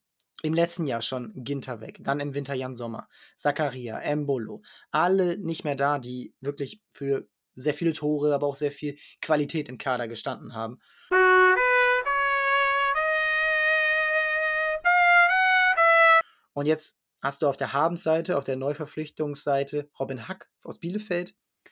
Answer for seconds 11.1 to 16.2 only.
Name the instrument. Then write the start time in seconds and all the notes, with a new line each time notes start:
trumpet
11.11 F#4
11.56 B4
12.05 C#5
12.94 D#5
14.84 F5
15.28 F#5
15.76 E5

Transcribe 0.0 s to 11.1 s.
im letzten Jahr schon Ginter weg, dann im Winter Jan Sommer, Zakaria, Embolo, alle nicht mehr da, die wirklich für sehr viele Tore, aber auch sehr viel Qualität im Kader gestanden haben.